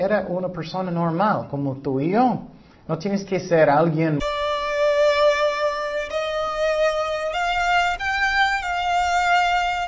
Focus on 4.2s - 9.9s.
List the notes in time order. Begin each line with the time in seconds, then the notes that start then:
4.20 D5
6.10 D#5
7.33 F5
7.99 G5
8.62 F5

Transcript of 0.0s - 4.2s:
era una persona normal, como tú y yo. No tienes que ser alguien